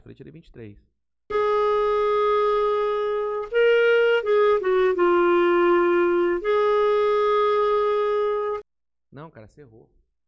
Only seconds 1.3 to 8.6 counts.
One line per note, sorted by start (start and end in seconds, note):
1.30 3.48 G#4
3.51 4.23 A#4
4.23 4.59 G#4
4.60 4.95 F#4
4.95 6.41 F4
6.41 8.60 G#4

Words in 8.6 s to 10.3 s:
Não, cara, você errou.